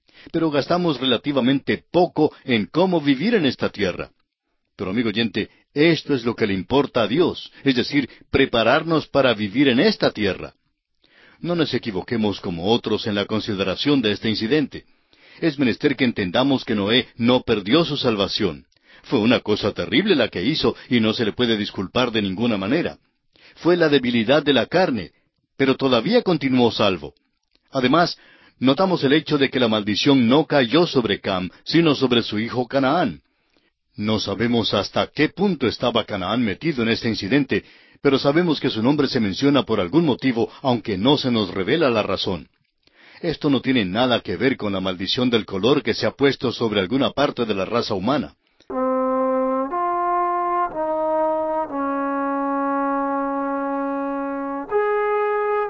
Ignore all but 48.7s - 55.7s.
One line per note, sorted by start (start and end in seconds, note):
48.70 49.70 C4
49.70 50.70 F4
50.70 51.68 D#4
51.68 54.68 C#4
54.70 55.69 G#4